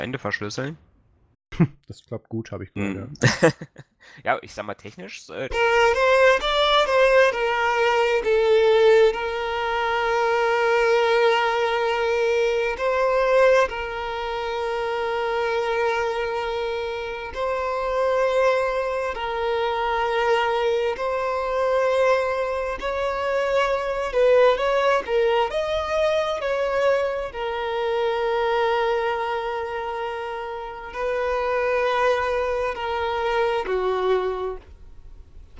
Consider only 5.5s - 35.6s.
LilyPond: \new Staff \with { instrumentName = "violin" } { \time 4/4 \tempo 4 = 66 ais'8 c''8 d''8 c''8 ais'4 a'4 | ais'1 | c''4 ais'2.~ | ais'4 c''2 ais'4~ |
ais'4 c''2 cis''4~ | cis''8 b'8 cis''8 ais'8 dis''4 cis''4 | ais'1 | b'2 ais'4 fis'4 | }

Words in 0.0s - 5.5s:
Ende verschlüsseln. Das klappt gut, habe ich gehört. Mm. Ja. ja, ich sag mal, technisch, äh,